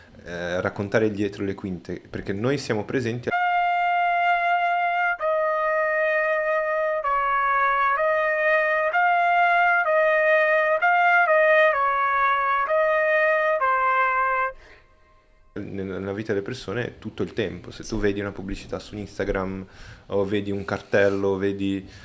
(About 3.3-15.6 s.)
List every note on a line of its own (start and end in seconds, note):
3.30 5.17 F5
5.19 7.03 D#5
7.03 7.97 C#5
7.97 8.90 D#5
8.92 9.85 F5
9.85 10.78 D#5
10.81 11.26 F5
11.26 11.73 D#5
11.73 12.67 C#5
12.67 13.60 D#5
13.60 14.54 C5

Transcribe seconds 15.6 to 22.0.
nella vita delle persone tutto il tempo. Se tu vedi una pubblicità su Instagram o vedi un cartello, o vedi